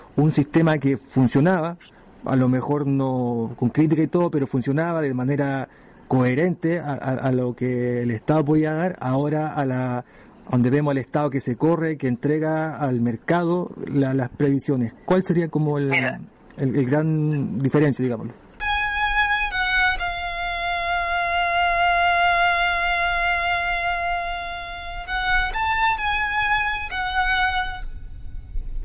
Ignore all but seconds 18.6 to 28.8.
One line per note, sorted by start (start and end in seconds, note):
18.60 19.51 G#5
19.51 19.97 F#5
19.99 25.06 F5
25.06 25.52 F#5
25.53 25.97 A5
25.97 26.89 G#5
26.90 27.83 F#5